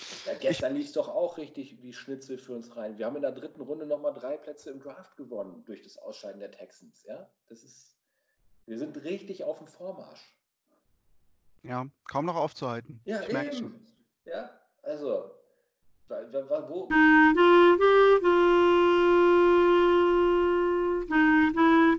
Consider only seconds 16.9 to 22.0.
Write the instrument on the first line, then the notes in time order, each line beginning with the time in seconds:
clarinet
16.90 D#4
17.34 F4
17.77 G4
18.20 F4
21.08 D#4
21.53 E4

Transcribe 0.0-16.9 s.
Ja, gestern lief es doch auch richtig wie Schnitzel für uns rein. Wir haben in der dritten Runde nochmal drei Plätze im Draft gewonnen durch das Ausscheiden der Texans. Ja, das ist. Wir sind richtig auf dem Vormarsch. Ja, kaum noch aufzuhalten. Ja, ich eben. schon. Ja, also. Wo,